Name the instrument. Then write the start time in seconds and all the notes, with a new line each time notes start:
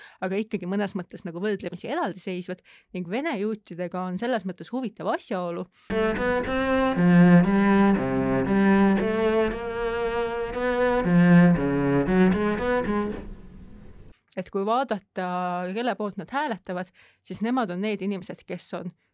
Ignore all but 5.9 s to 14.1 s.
cello
5.90 A3
6.17 B3
6.46 C4
6.96 F3
7.44 G3
7.97 C3
8.45 G3
9.00 A3
9.51 A#3
10.53 B3
11.04 F3
11.56 C#3
12.06 F#3
12.33 G#3
12.58 B3
12.86 G#3